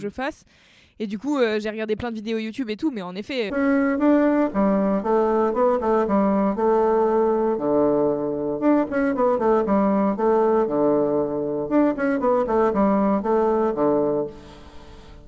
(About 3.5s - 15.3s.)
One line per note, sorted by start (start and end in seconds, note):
3.50 3.98 C#4
3.98 4.49 D4
4.53 5.02 G3
5.02 5.53 A3
5.53 5.79 B3
5.80 6.06 A3
6.07 6.55 G3
6.55 7.57 A3
7.57 8.59 D3
8.59 8.85 D4
8.90 9.15 C#4
9.15 9.38 B3
9.38 9.64 A3
9.65 10.16 G3
10.16 10.67 A3
10.67 11.68 D3
11.68 11.94 D4
11.96 12.19 C#4
12.19 12.45 B3
12.46 12.72 A3
12.73 13.22 G3
13.22 13.74 A3
13.75 14.26 D3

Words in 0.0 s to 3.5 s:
que je fasse. Et du coup, euh, j'ai regardé plein de vidéos YouTube et tout, mais en effet,